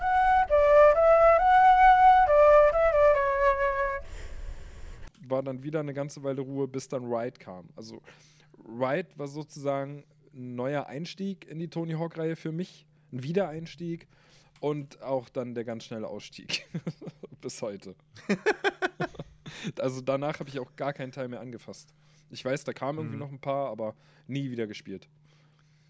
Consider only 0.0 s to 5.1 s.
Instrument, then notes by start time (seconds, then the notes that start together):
flute
0.00 F#5
0.49 D5
0.94 E5
1.38 F#5
2.27 D5
2.72 E5
2.92 D5
3.14 C#5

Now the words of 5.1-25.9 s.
war dann wieder eine ganze Weile Ruhe, bis dann Ride kam. Also Ride war sozusagen ein neuer Einstieg in die Tony Hawk-Reihe für mich, ein Wiedereinstieg und auch dann der ganz schnelle Ausstieg bis heute. also danach habe ich auch gar keinen Teil mehr angefasst. Ich weiß, da kamen irgendwie noch ein paar, aber nie wieder gespielt.